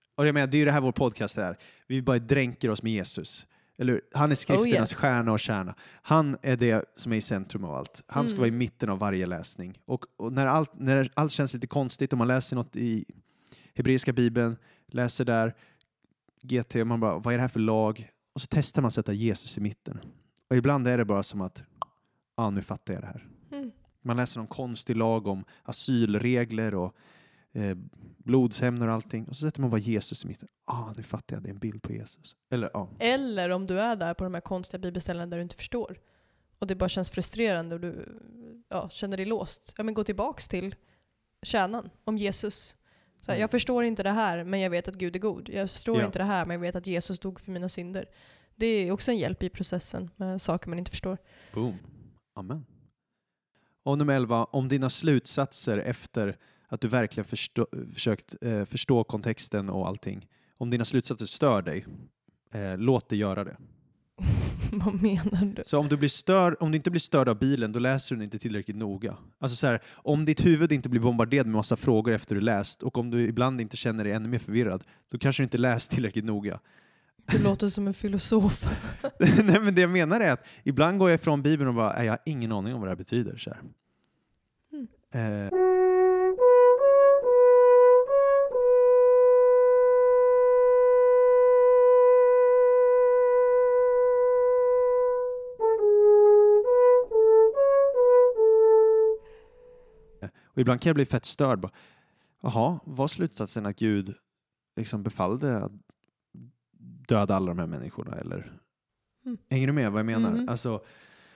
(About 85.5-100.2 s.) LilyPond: \new Staff \with { instrumentName = "horn" } { \time 4/4 \tempo 4 = 140 fis'2 b'4 cis''4 | b'2 cis''4 b'4~ | b'1~ | b'1~ |
b'1~ | b'2.~ b'8 a'8 | gis'2 b'4 a'4 | cis''4 b'4 a'2 | }